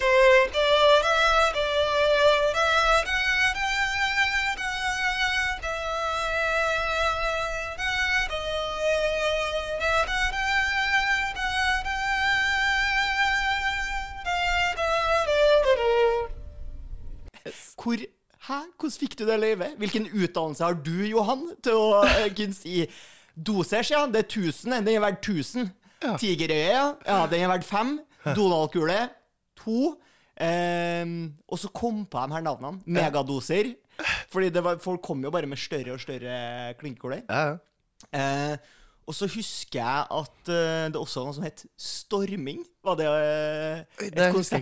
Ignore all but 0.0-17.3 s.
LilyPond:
\new Staff \with { instrumentName = "violin" } { \time 4/4 \tempo 4 = 118 c''4 d''4 e''4 d''4~ | d''4 e''4 fis''4 g''4~ | g''4 fis''2 e''4~ | e''2.~ e''16 fis''8.~ |
fis''16 dis''2. e''8 fis''16~ | fis''16 g''2 fis''4 g''8.~ | g''1 | f''4 e''4 d''8. c''16 ais'4 | }